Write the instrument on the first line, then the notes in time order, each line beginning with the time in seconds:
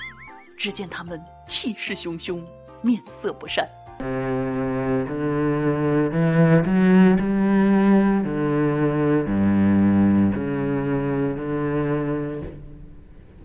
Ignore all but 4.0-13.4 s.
cello
4.00 C3
5.08 D3
6.11 E3
6.65 F#3
7.19 G3
8.24 D3
9.26 G2
10.34 C#3
11.36 D3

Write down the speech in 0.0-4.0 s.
只见他们气势汹汹，面色不善。